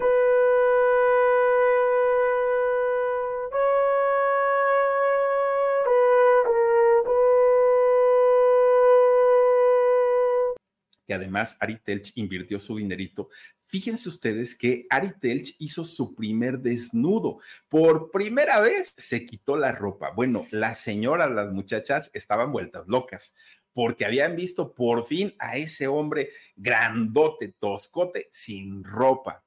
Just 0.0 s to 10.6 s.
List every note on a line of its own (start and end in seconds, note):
0.00 3.51 B4
3.51 5.86 C#5
5.86 6.44 B4
6.45 7.04 A#4
7.05 10.57 B4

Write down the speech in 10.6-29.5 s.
que además Ari Telch invirtió su dinerito, Fíjense ustedes que Ari Telch hizo su primer desnudo. Por primera vez se quitó la ropa. Bueno, las señoras, las muchachas estaban vueltas locas porque habían visto por fin a ese hombre grandote, toscote, sin ropa.